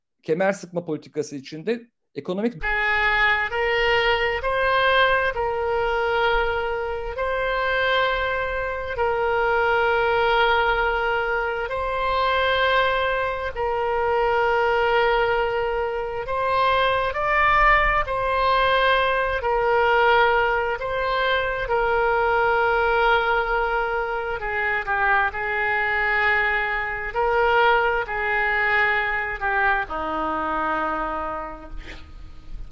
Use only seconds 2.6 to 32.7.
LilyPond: \new Staff \with { instrumentName = "oboe" } { \time 4/4 \tempo 4 = 66 gis'4 ais'4 c''4 ais'4~ | ais'4 c''2 ais'4~ | ais'2 c''2 | ais'2. c''4 |
d''4 c''4. ais'4. | c''4 ais'2. | gis'8 g'8 gis'2 ais'4 | gis'4. g'8 dis'2 | }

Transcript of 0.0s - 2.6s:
kemer sıkma politikası içinde ekonomik